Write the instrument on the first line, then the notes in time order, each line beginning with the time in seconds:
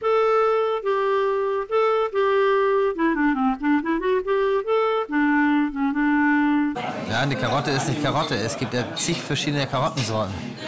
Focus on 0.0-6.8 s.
clarinet
0.01 A4
0.82 G4
1.68 A4
2.12 G4
2.95 E4
3.15 D4
3.34 C4
3.60 D4
3.82 E4
3.99 F#4
4.24 G4
4.64 A4
5.09 D4
5.71 C#4
5.92 D4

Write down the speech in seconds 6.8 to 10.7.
Ja, eine Karotte ist nicht Karotte. Es gibt ja zig verschiedene Karottensorten